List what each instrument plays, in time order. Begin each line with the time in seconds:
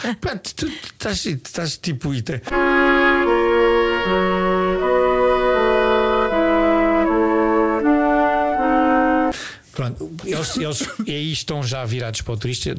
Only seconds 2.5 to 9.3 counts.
2.50 bassoon C#4, clarinet F4, oboe G#4, flute C#5
3.24 bassoon A#3, oboe A#4
4.04 bassoon F#3, clarinet F#4
4.78 bassoon B3, oboe B4, flute D#5
5.53 bassoon A3
6.28 bassoon G#3, clarinet E4, flute E5
7.05 bassoon A3, oboe A4, flute C#5
7.79 clarinet D4, bassoon D4, flute F#5
8.57 bassoon C4, clarinet D#4